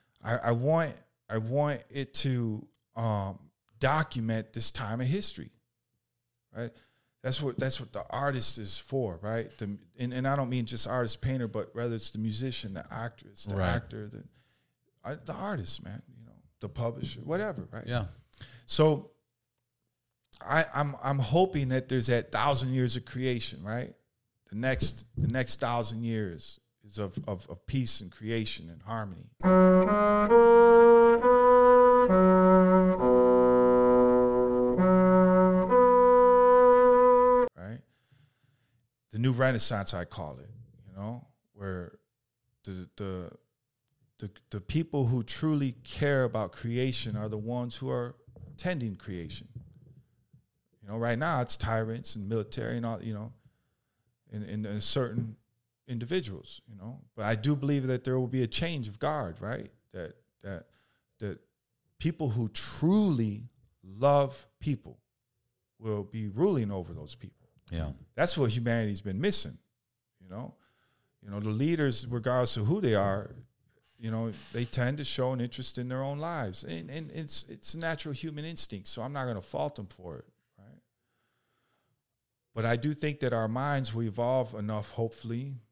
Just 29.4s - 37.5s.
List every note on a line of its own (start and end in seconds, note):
29.43 29.85 F#3
29.85 30.28 G#3
30.28 31.17 A#3
31.20 32.07 B3
32.07 32.97 F#3
32.97 34.76 B2
34.76 35.66 F#3
35.68 37.47 B3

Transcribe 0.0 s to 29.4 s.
I, I want I want it to um document this time of history. Right? That's what that's what the artist is for, right? The and, and I don't mean just artist painter, but rather it's the musician, the actress, the Right. actor, the the artist, man, you know, the publisher, whatever, right? Yeah. So I, I'm I'm hoping that there's that thousand years of creation, right? The next the next thousand years is of, of of peace and creation and harmony,